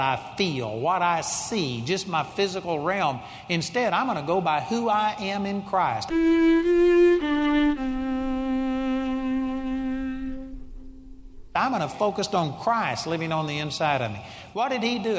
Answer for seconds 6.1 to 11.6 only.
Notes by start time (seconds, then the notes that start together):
6.10 E4
6.64 F4
7.20 D4
7.75 C4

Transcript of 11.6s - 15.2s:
I'm going to focus on Christ living on the inside of me. What did He do?